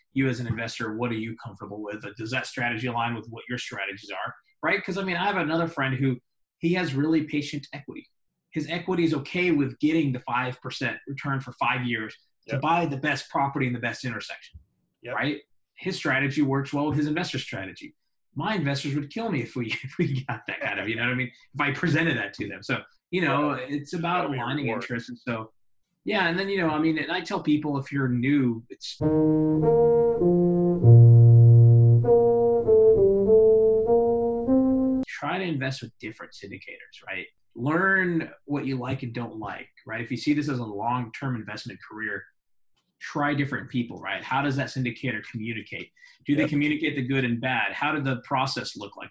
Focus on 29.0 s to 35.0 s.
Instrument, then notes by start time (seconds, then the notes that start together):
tuba
29.00 D#3
29.61 A#3
30.20 F3
30.82 A#2
32.04 A#3
32.65 A3
32.96 G3
33.25 A3
33.86 A#3
34.47 C4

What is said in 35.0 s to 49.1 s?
try to invest with different syndicators, right? learn what you like and don't like, right? If you see this as a long term investment career, try different people, right? How does that syndicator communicate? Do they communicate the good and bad? How did the process look like?